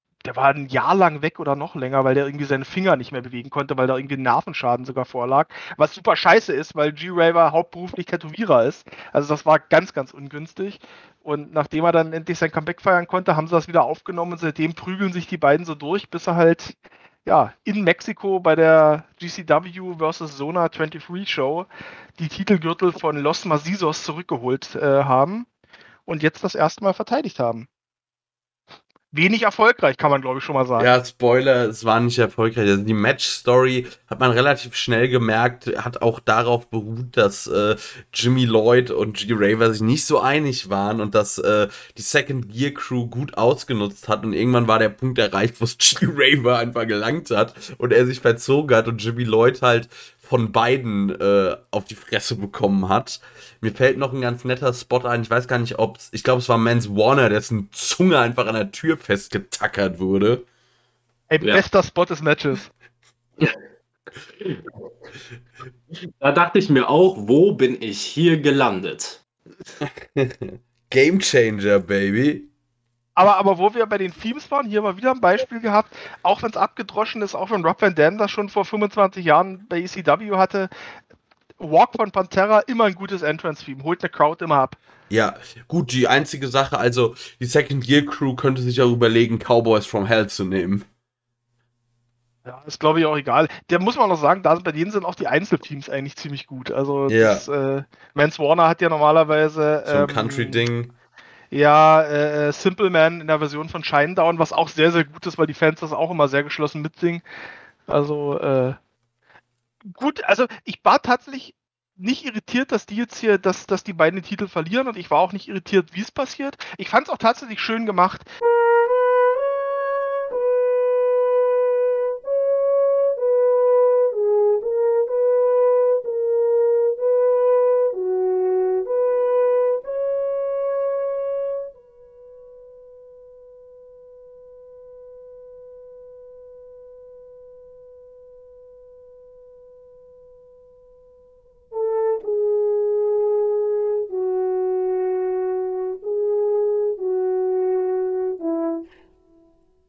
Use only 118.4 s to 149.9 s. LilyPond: \new Staff \with { instrumentName = "horn" } { \time 4/4 \tempo 4 = 63 ais'8 b'8 cis''4 b'2 | cis''4 b'4 gis'8 ais'8 b'4 | ais'4 b'4 fis'4 b'4 | cis''2 b'2~ |
b'1~ | b'1~ | b'8 a'8 gis'2 fis'4~ | fis'4 gis'4 fis'4. e'8 | }